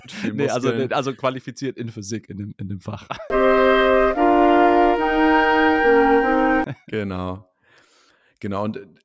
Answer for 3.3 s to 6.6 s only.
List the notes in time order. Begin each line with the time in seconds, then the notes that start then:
3.30 C4 G4 C5 D#5
4.14 D4 F4 A#4 F5
4.96 D#4 G5
5.82 A#3 C#4
6.21 C4 D#4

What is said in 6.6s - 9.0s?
genau. Genau, und